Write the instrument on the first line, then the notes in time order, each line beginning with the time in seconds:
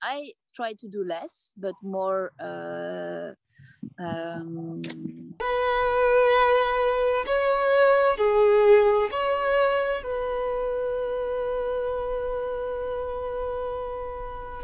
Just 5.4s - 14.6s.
violin
5.40 B4
7.26 C#5
8.17 G#4
9.11 C#5
10.03 B4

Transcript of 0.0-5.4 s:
I try to do less, but more uh, um,